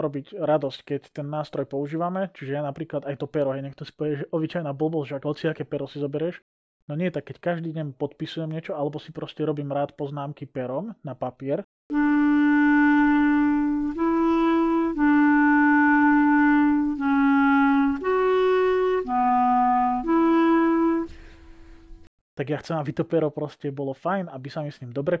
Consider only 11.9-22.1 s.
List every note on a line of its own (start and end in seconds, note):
11.90 13.93 D4
13.94 14.94 E4
14.94 16.96 D4
16.96 17.98 C#4
18.01 19.02 F#4
19.03 20.04 B3
20.04 21.05 E4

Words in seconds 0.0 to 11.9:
robiť radosť, keď ten nástroj používame. Čiže ja napríklad aj to pero, hej, niekto si povie, že obyčajná blbosť, že hoci aké pero si zoberieš. No nie, tak keď každý deň podpisujem niečo, alebo si proste robím rád poznámky perom na papier,